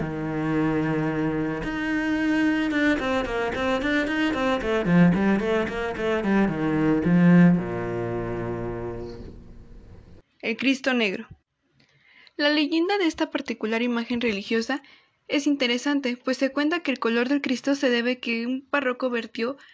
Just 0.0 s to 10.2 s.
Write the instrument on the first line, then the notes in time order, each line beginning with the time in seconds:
cello
0.00 D#3
1.63 D#4
2.71 D4
2.99 C4
3.25 A#3
3.55 C4
3.82 D4
4.07 D#4
4.33 C4
4.61 A3
4.85 F3
5.14 G3
5.40 A3
5.68 A#3
5.97 A3
6.24 G3
6.48 D#3
7.04 F3
7.58 A#2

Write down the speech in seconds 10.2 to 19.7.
el Cristo Negro. La leyenda de esta particular imagen religiosa es interesante, pues se cuenta que el color del Cristo se debe que un párroco vertió